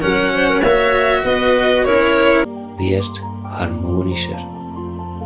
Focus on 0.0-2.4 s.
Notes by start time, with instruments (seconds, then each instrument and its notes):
0.00 tuba F#3, cello C#4, clarinet A#4, violin F#5
0.34 clarinet C5
0.49 clarinet A#4
0.59 tuba A#3, clarinet C#5, violin E5
0.67 cello F#4
1.24 tuba B3, clarinet B4, violin D#5
1.84 tuba C#4, cello E4, clarinet A#4, violin C#5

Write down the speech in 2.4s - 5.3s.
wird harmonischer.